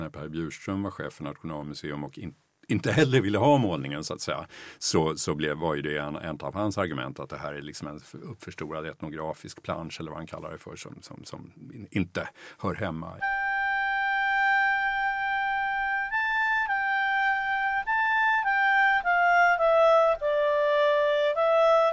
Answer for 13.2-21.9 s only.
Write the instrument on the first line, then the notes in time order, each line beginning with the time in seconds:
clarinet
13.20 G5
16.10 A5
16.67 G5
17.85 A5
18.43 G5
19.03 F5
19.57 E5
20.20 D5
21.35 E5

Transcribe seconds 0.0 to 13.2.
när Per Bjurström var chef för Nationalmuseum och inte inte heller ville ha målningen så att säga, så, så blev, var ju det en, en av hans argument att det här är liksom en uppförstorad etnografisk plansch eller vad han kallar det för som, som, som inte hör hemma